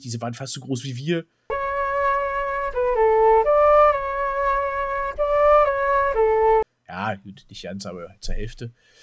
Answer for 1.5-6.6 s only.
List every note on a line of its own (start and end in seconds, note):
1.50 2.72 C#5
2.74 2.95 B4
2.95 3.44 A4
3.44 3.92 D5
3.92 5.14 C#5
5.17 5.65 D5
5.65 6.13 C#5
6.14 6.63 A4